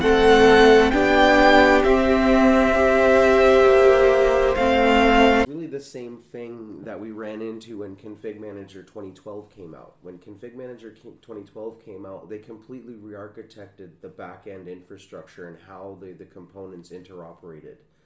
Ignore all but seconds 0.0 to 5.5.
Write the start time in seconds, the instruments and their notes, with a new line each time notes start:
0.00 cello A3, viola C4, violin A4 F#5
0.91 cello B3, viola D4, violin G4 G5
1.83 viola C4, cello C4, violin E5
2.74 viola G4, violin C5
3.64 cello A#3
4.54 cello A3, viola C4, violin F5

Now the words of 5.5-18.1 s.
really the same thing that we ran into when Config Manager 2012 came out. When Config Manager 2012 came out, they completely re-architected the back end infrastructure and how the the components interoperated.